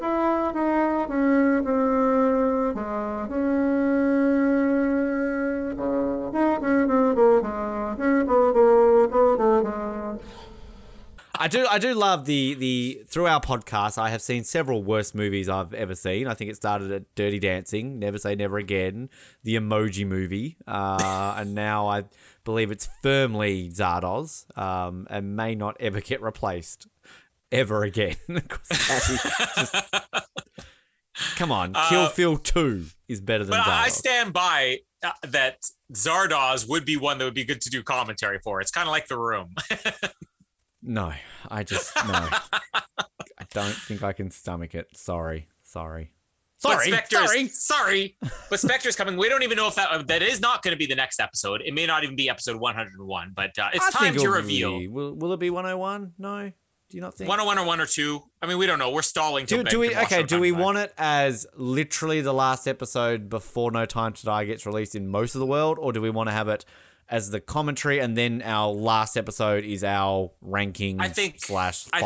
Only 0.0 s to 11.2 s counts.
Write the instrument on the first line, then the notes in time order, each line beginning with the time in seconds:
bassoon
0.00 E4
0.53 D#4
1.08 C#4
1.64 C4
2.74 G#3
3.28 C#4
5.76 C#3
6.32 D#4
6.60 C#4
6.87 C4
7.15 A#3
7.41 G#3
7.97 C#4
8.26 B3
8.53 A#3
9.10 B3
9.37 A3
9.62 G#3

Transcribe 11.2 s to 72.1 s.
I do. I do love the the through our podcast. I have seen several worst movies I've ever seen. I think it started at Dirty Dancing, Never Say Never Again, the Emoji Movie, uh, and now I believe it's firmly Zardoz, um, and may not ever get replaced ever again. 'Cause that is just- Come on, Kill Uh, Phil Two is better than But I I stand by uh, that Zardoz would be one that would be good to do commentary for. It's kind of like The Room. No, I just no. I don't think I can stomach it. Sorry, sorry, But sorry, Spectre's- sorry. sorry. But Spectre's coming. We don't even know if that that is not going to be the next episode. It may not even be episode 101. But uh, it's I time to reveal be- will, will it be 101? No, do you not think? 101 or one or two? I mean, we don't know. We're stalling. do, do we okay? Do we to want it as literally the last episode before No Time to Die gets released in most of the world, or do we want to have it as the commentary and then our last episode is our ranking I think- slash I